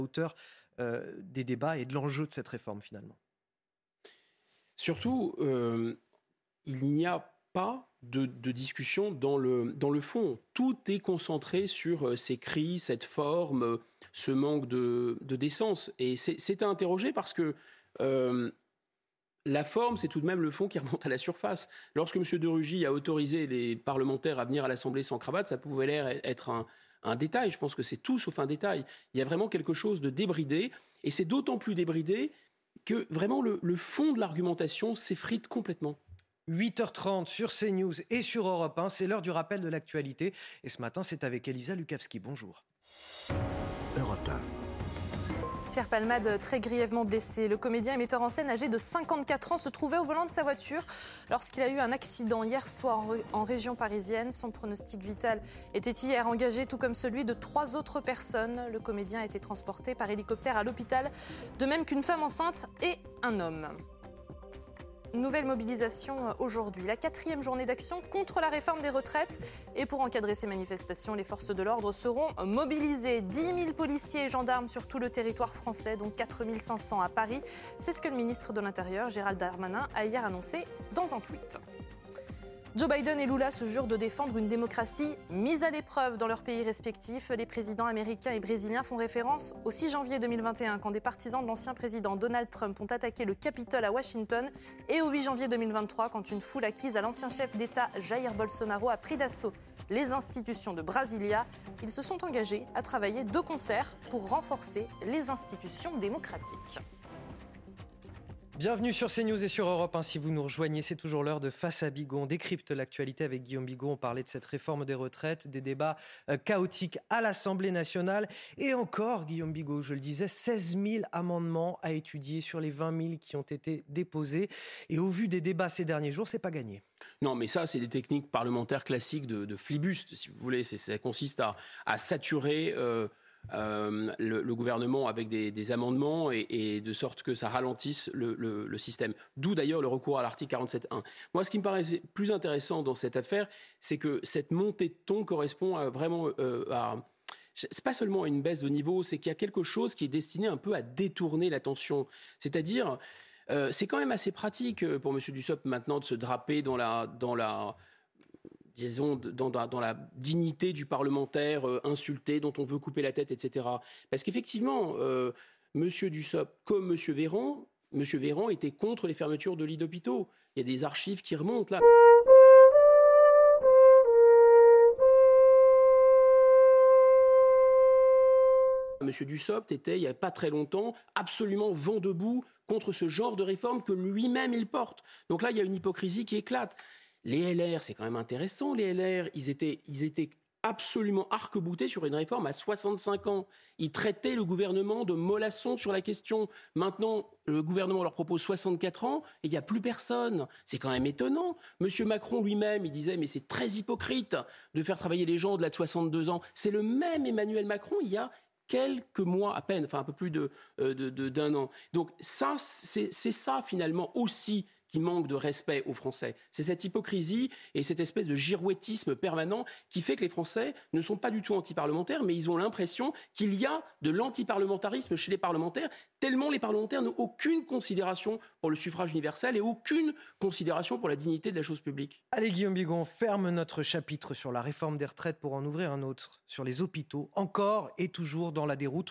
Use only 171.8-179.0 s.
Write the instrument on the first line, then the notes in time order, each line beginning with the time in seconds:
horn
171.80 A#4
172.26 C5
172.71 D5
173.62 C5
174.04 A#4
174.98 C5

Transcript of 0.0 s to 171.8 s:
hauteur euh, des débats et de l'enjeu de cette réforme finalement? Surtout, euh, il n'y a pas de, discussion dans le, dans le fond. Tout est concentré sur euh, ces cris, cette forme, ce manque de, de décence. Et c'est à interroger parce que la forme, c'est tout de même le fond qui remonte à la surface. Lorsque M. de Rugy a autorisé les parlementaires à venir à l'Assemblée sans cravate, ça pouvait l'air être un, détail. Je pense que c'est tout sauf un détail. Il y a vraiment quelque chose de débridé, et c'est d'autant plus débridé que vraiment le, le fond de l'argumentation s'effrite complètement. 8h30 sur CNews et sur Europe 1, c'est l'heure du rappel de l'actualité. Et ce matin, c'est avec Elisa Lukavski. Bonjour. Europe 1. Pierre Palmade, très grièvement blessé. Le comédien et metteur en scène âgé de 54 ans se trouvait au volant de sa voiture lorsqu'il a eu un accident hier soir en région parisienne. Son pronostic vital était hier engagé, tout comme celui de trois autres personnes. Le comédien a été transporté par hélicoptère à l'hôpital, de même qu'une femme enceinte et un homme. Nouvelle mobilisation euh, aujourd'hui, la quatrième journée d'action contre la réforme des retraites. Et pour encadrer ces manifestations, les forces de l'ordre seront mobilisées. 10 000 policiers et gendarmes sur tout le territoire français, dont 4 500 à Paris. C'est ce que le ministre de l'Intérieur, Gérald Darmanin, a hier annoncé dans un tweet. Joe Biden et Lula se jurent de défendre une démocratie mise à l'épreuve dans leurs pays respectifs. Les présidents américains et brésiliens font référence au 6 janvier 2021 quand des partisans de l'ancien président Donald Trump ont attaqué le Capitole à Washington et au 8 janvier 2023 quand une foule acquise à l'ancien chef d'État Jair Bolsonaro a pris d'assaut les institutions de Brasilia. Ils se sont engagés à travailler de concert pour renforcer les institutions démocratiques. Bienvenue sur CNews et sur Europe Si vous nous rejoignez, c'est toujours l'heure de Face à Bigot. On décrypte l'actualité avec Guillaume Bigot. On parlait de cette réforme des retraites, des débats euh, chaotiques à l'Assemblée nationale. Et encore, Guillaume Bigot, je le disais, 16 000 amendements à étudier sur les 20 000 qui ont été déposés. Et au vu des débats ces derniers jours, c'est pas gagné. Non, mais ça, c'est des techniques parlementaires classiques de, de flibuste, si vous voulez. Ça consiste à, saturer. Euh, euh, le, gouvernement avec des, amendements et, de sorte que ça ralentisse le, système. D'où d'ailleurs le recours à l'article 47.1. Moi, ce qui me paraissait plus intéressant dans cette affaire, c'est que cette montée de ton correspond vraiment euh, à c'est pas seulement une baisse de niveau, c'est qu'il y a quelque chose qui est destiné un peu à détourner l'attention. C'est-à-dire, euh, c'est quand même assez pratique pour M. Dussopt maintenant de se draper dans la, disons, dans, dans, la dignité du parlementaire euh, insulté, dont on veut couper la tête, etc. Parce qu'effectivement, euh, M. Dussopt, comme M. Véran, M. Véran était contre les fermetures de lits d'hôpitaux. Il y a des archives qui remontent là.